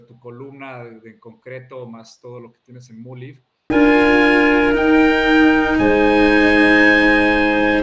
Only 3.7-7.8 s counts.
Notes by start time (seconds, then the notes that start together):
3.70 D4 F4 A#4 G#5
4.73 D#4 G5
5.78 G#3 C5 G#5